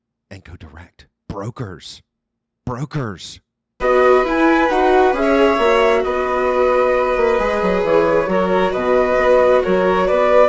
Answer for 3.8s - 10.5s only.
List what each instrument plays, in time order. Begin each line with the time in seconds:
3.80 bassoon B3, viola F#4, violin B4, flute D#5
4.23 bassoon E4, viola E4, flute G#5
4.69 bassoon D#4, viola F#4, flute F#5
5.12 bassoon C#4, viola G#4, flute E5
5.22 violin C#5
5.58 bassoon A#3, viola F#4
6.03 bassoon B3, violin B4, flute D#5
7.16 bassoon A#3
7.38 bassoon G#3, viola G#4
7.62 bassoon F#3
7.83 bassoon E3, flute C#5
8.26 bassoon F#3, viola F#4, violin A#4
8.72 bassoon B2, violin B4, flute D#5
9.17 bassoon B3
9.63 bassoon F#3, violin A#4, flute C#5
10.07 bassoon B3, violin B4, flute D5